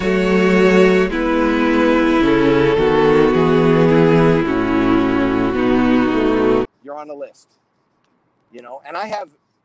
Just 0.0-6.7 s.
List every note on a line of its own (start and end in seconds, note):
0.00 1.09 F#3
0.00 1.11 A3
0.00 1.09 F#4
0.00 1.10 C#5
1.09 2.20 G#3
1.09 2.21 B3
1.09 2.77 E4
1.09 2.23 B4
2.21 2.76 C#3
2.21 2.76 C#4
2.21 3.34 A4
2.76 3.32 D#3
2.76 4.44 B3
2.76 3.88 F#4
3.34 4.42 E3
3.34 4.45 G#4
3.89 5.55 E4
4.42 5.53 A2
4.42 5.53 C#4
4.42 6.65 F#4
5.53 6.65 B2
5.53 6.09 B3
5.53 6.65 D#4
6.12 6.65 A3